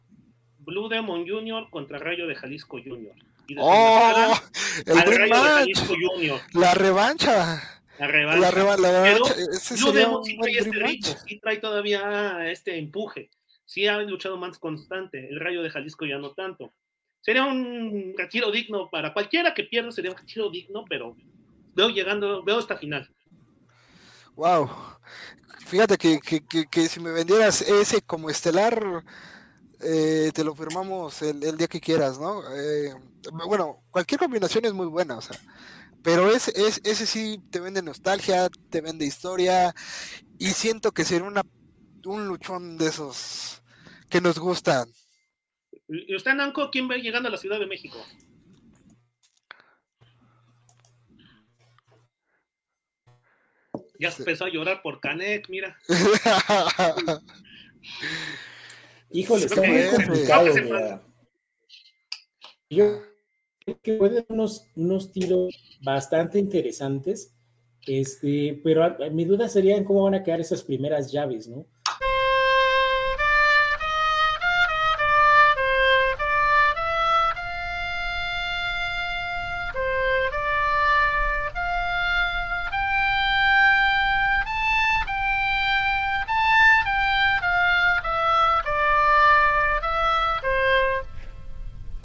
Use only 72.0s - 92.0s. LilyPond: \new Staff \with { instrumentName = "oboe" } { \time 4/4 \tempo 4 = 101 c''2 d''4 dis''4 | f''8 dis''8 d''4 c''4 d''4 | e''4 f''2.~ | f''4 c''4 d''2 |
f''2 g''2~ | g''4 a''4 g''2 | a''4 g''4 f''4 e''4 | d''2 e''4 c''4 | }